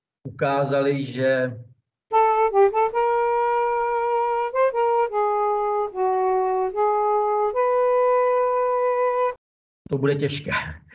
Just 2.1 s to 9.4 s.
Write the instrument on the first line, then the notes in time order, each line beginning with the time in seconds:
saxophone
2.11 A4
2.50 G4
2.71 A4
2.92 A#4
4.52 C5
4.71 A#4
5.08 G#4
5.91 F#4
6.72 G#4
7.52 B4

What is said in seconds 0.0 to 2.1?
ukázali, že